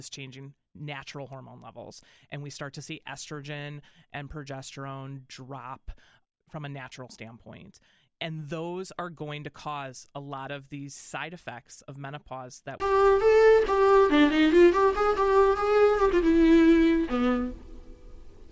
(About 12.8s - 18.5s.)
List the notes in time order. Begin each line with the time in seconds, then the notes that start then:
12.80 G4
13.21 A4
13.67 G4
14.10 D4
14.30 D#4
14.51 F4
14.73 G4
14.95 G#4
15.16 G4
15.56 G#4
15.99 G4
16.12 F4
16.22 E4
17.08 B3